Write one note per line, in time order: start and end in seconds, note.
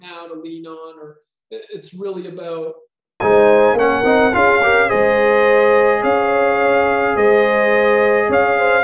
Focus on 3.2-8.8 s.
3.20 3.73 G#3
3.20 3.77 D#4
3.20 3.77 C5
3.20 3.77 G#5
3.73 4.01 A#3
3.73 4.04 C#4
3.73 4.34 A#4
3.73 4.34 F#5
4.04 4.32 C4
4.04 4.32 D#4
4.32 4.91 C#4
4.32 4.61 F4
4.32 4.62 G#4
4.32 4.90 F5
4.62 4.88 G4
4.62 4.88 A#4
4.88 6.03 G#3
4.88 8.84 G#4
4.88 6.00 C5
4.88 6.03 D#5
6.00 7.16 C#4
6.00 7.14 C#5
6.00 7.16 F5
7.14 8.29 G#3
7.14 8.27 C5
7.14 8.29 D#5
8.28 8.84 C#4
8.28 8.56 C#5
8.28 8.84 F5
8.57 8.84 C5